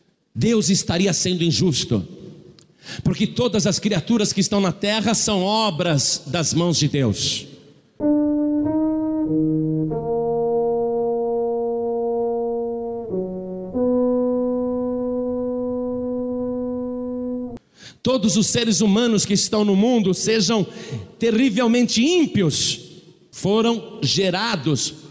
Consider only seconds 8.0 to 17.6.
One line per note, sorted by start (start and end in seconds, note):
8.00 8.64 D4
8.64 9.26 D#4
9.26 9.89 D#3
9.90 13.09 A#3
13.10 13.73 F#3
13.73 17.56 B3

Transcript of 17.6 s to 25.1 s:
todos os seres humanos que estão no mundo, sejam terrivelmente ímpios, foram gerados